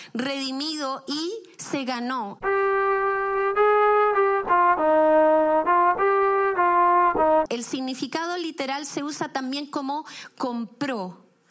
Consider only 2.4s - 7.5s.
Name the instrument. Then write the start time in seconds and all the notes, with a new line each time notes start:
trombone
2.43 G4
3.55 G#4
4.14 G4
4.48 F4
4.77 D#4
5.65 F4
5.98 G4
6.56 F4
7.17 D#4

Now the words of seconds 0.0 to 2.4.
redimido y se ganó.